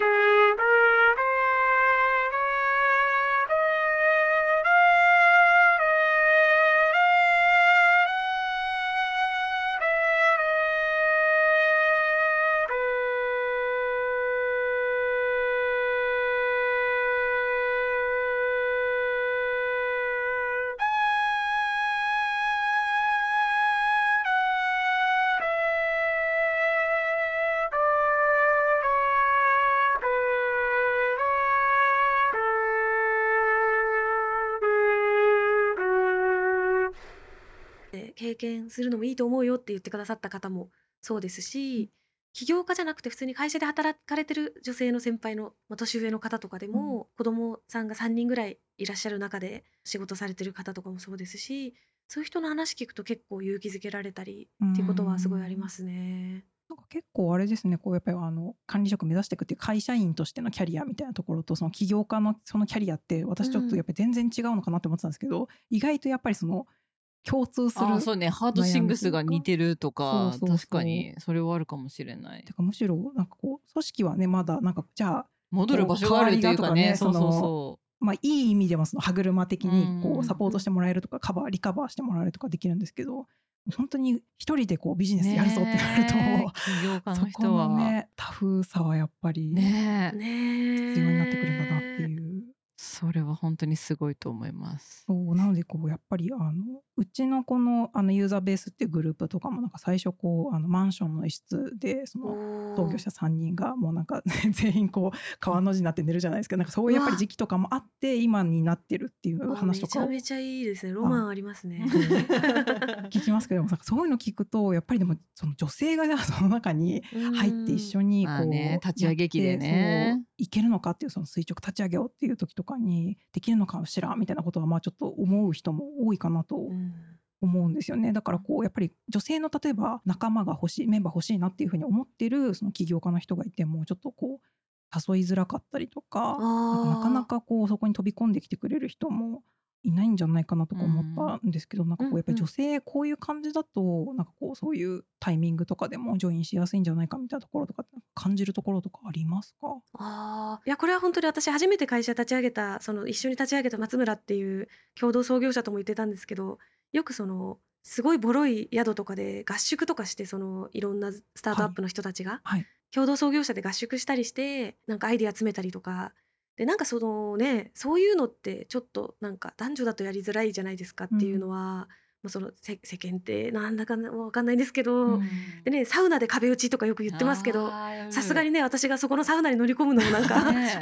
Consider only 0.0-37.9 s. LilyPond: \new Staff \with { instrumentName = "trumpet" } { \time 4/4 \tempo 4 = 52 gis'8 ais'8 c''4 cis''4 dis''4 | f''4 dis''4 f''4 fis''4~ | fis''8 e''8 dis''2 b'4~ | b'1~ |
b'2 gis''2~ | gis''4 fis''4 e''2 | d''4 cis''4 b'4 cis''4 | a'2 gis'4 fis'4 | }